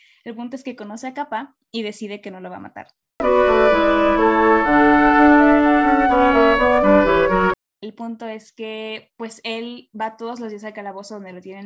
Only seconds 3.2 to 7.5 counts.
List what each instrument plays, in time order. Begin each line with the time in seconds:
3.20 bassoon B3, clarinet F#4, oboe B4, flute D5
3.47 bassoon A3
3.70 bassoon G#3, clarinet E4
4.16 bassoon A3, oboe A4, flute C#5
4.64 bassoon D3, clarinet D4, flute F#5
5.17 bassoon D4
5.38 flute E5
5.63 flute F#5
5.83 bassoon C#4
6.08 bassoon B3, clarinet C#4, oboe C#5
6.32 bassoon A#3, flute E5
6.57 bassoon B3, clarinet B3, flute D5
6.82 bassoon G3, clarinet D4, oboe B4
7.04 bassoon E3, clarinet G4, flute C#5
7.28 bassoon F#3, clarinet F#4, oboe A#4